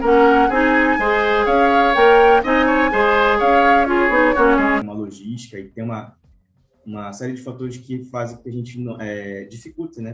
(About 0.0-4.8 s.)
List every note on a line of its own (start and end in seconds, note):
0.00 0.49 A#3
0.00 0.50 C#4
0.00 0.48 A#4
0.00 0.51 F#5
0.48 0.97 C4
0.48 0.99 D#4
0.48 0.96 G#4
0.48 1.46 G#5
0.98 1.46 G#3
0.98 1.94 G#4
0.98 1.45 C5
1.45 1.94 C#4
1.45 2.41 C#5
1.45 1.94 F5
1.94 2.43 A#3
1.94 2.42 A#4
1.94 2.42 G5
2.43 2.92 C4
2.43 2.91 D#4
2.43 2.66 D#5
2.43 3.40 G#5
2.66 2.90 C#5
2.91 3.41 G#3
2.91 3.86 G#4
2.91 3.38 C5
3.38 4.09 C#4
3.38 3.86 C#5
3.38 3.84 F5
3.84 4.10 F4
3.84 4.35 G#4
3.84 4.80 C#5
4.09 4.33 B3
4.09 4.34 D#4
4.35 4.57 A#3
4.35 4.82 C#4
4.35 4.56 F#4
4.56 4.81 G#3
4.56 4.80 G#4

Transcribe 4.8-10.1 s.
uma logística, e tem uma, uma série de fatores que fazem que a gente é, dificulte, né?